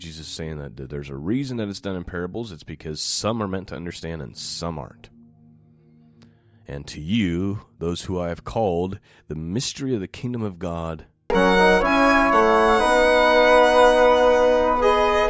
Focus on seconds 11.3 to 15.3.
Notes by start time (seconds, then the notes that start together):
11.30 F#3 C#4 A#4 F#5
11.58 D#4
11.80 C#4 E4 C#5 G#5
12.31 A3 F#5
12.78 B3 D#4 B4
14.81 G#4 D#5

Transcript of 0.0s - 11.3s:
Jesus saying that, that there's a reason that it's done in parables. It's because some are meant to understand and some aren't. And to you, those who I have called, the mystery of the kingdom of God